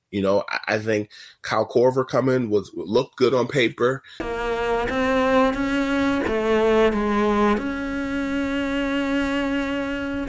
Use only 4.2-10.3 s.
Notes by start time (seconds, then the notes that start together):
4.20 A#3
4.89 C4
5.54 C#4
6.27 A3
6.92 G#3
7.57 C#4